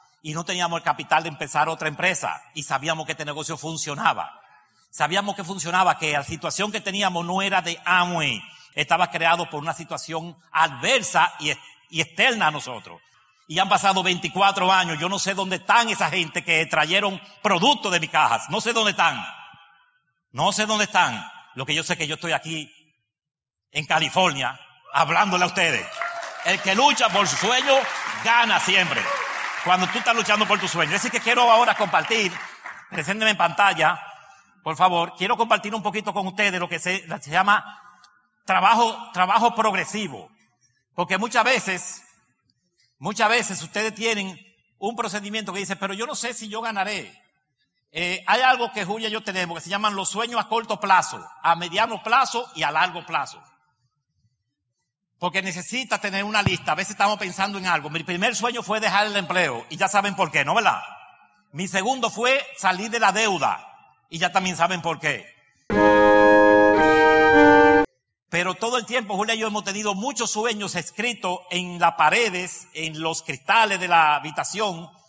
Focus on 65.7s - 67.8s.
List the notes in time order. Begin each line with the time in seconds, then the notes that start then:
65.70 G#3 D#4 C5 G#5
66.76 D#4 A#4 G5
67.30 D4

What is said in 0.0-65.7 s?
Y no teníamos el capital de empezar otra empresa. Y sabíamos que este negocio funcionaba. Sabíamos que funcionaba, que la situación que teníamos no era de Amway. Estaba creado por una situación adversa y, y externa a nosotros. Y han pasado 24 años. Yo no sé dónde están esa gente que trajeron productos de mis cajas. No sé dónde están. No sé dónde están. Lo que yo sé que yo estoy aquí en California hablándole a ustedes. El que lucha por su sueño gana siempre. Cuando tú estás luchando por tu sueño. Es decir, que quiero ahora compartir, presénteme en pantalla, por favor, quiero compartir un poquito con ustedes lo que se llama trabajo, trabajo progresivo. Porque muchas veces Muchas veces ustedes tienen un procedimiento que dice, pero yo no sé si yo ganaré. Eh, hay algo que Julia y yo tenemos que se llaman los sueños a corto plazo, a mediano plazo y a largo plazo. Porque necesita tener una lista. A veces estamos pensando en algo. Mi primer sueño fue dejar el empleo y ya saben por qué, ¿no verdad? Mi segundo fue salir de la deuda y ya también saben por qué.